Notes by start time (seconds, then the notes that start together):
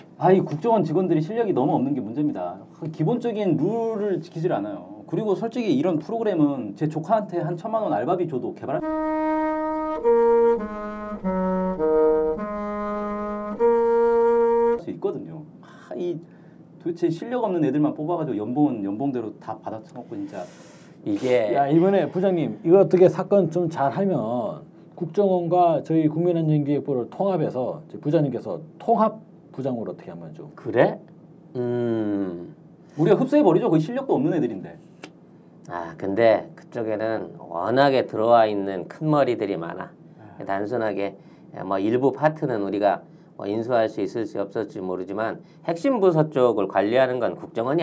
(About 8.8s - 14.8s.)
8.80 D#4
10.02 A#3
10.57 G#3
11.23 F#3
11.76 D#3
12.36 G#3
13.58 A#3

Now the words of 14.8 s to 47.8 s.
수 있거든요. 아, 이 도대체 실력 없는 애들만 뽑아가지고 연봉은 연봉대로 다 받아쳐먹고 진짜 이게 야 이번에 부장님 이거 어떻게 사건 좀 잘하면 국정원과 저희 국민안전기획부를 통합해서 부장님께서 통합 부장으로 어떻게 한번 좀 그래? 음. 우리가 흡수해 버리죠. 거의 실력도 없는 애들인데. 아, 근데 그쪽에는 워낙에 들어와 있는 큰 머리들이 많아. 단순하게 뭐 일부 파트는 우리가 뭐 인수할 수 있을지 없을지 모르지만 핵심 부서 쪽을 관리하는 건 국정원이